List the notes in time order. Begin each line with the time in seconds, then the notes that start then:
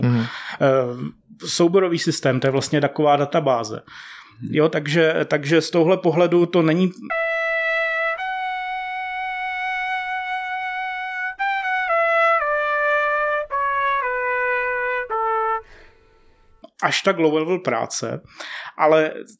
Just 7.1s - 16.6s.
7.10 E5
8.17 F#5
11.38 G5
11.63 F#5
11.89 E5
12.39 D5
13.50 C#5
14.01 B4
15.10 A4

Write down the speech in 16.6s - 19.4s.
až tak low level práce, ale